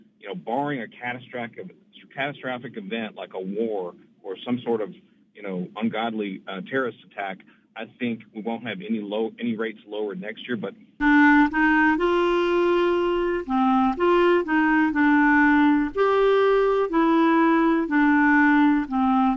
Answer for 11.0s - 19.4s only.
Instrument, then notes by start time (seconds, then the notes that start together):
clarinet
11.00 D4
11.50 D#4
11.97 F4
13.45 C4
13.96 F4
14.44 D#4
14.92 D4
15.94 G4
16.89 E4
17.87 D4
18.87 C4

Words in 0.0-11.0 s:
you know, barring a catastrophic catastrophic event like a war or some sort of, you know, ungodly uh, terrorist attack, I think we won't have any low any rates lower next year, but